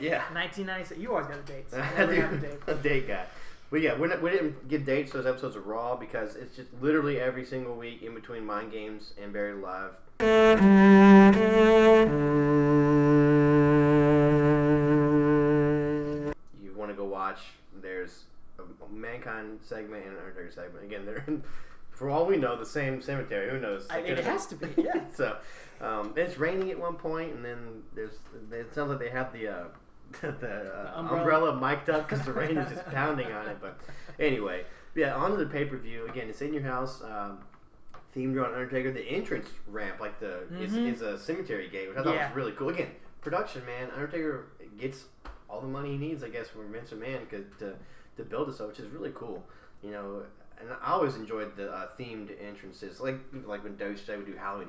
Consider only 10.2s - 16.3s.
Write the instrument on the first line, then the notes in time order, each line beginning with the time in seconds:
cello
10.20 A3
10.59 G3
11.34 A3
12.07 D3